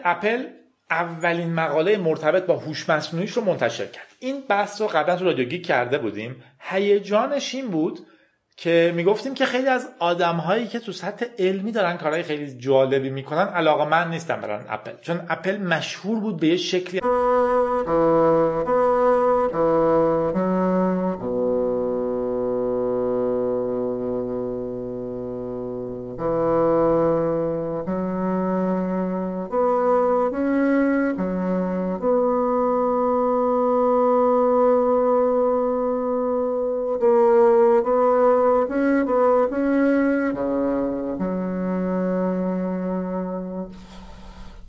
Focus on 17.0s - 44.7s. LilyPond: \new Staff \with { instrumentName = "bassoon" } { \time 4/4 \tempo 4 = 72 b4 e4 b4 e4 | fis4 b,2.~ | b,2. e4~ | e4 fis2 b4 |
cis'4 fis4 b2~ | b1 | ais4 b4 cis'8 b8 cis'4 | cis4 fis2. | }